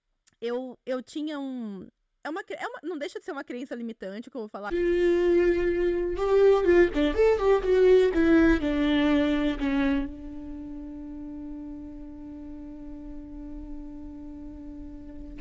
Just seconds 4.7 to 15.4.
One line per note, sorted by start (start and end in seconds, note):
4.70 6.16 F4
6.16 6.64 G4
6.64 6.89 F4
6.94 7.14 D4
7.14 7.37 A4
7.37 7.62 G4
7.63 8.11 F#4
8.14 8.60 E4
8.60 9.58 D4
9.59 10.05 C#4
10.05 15.40 D4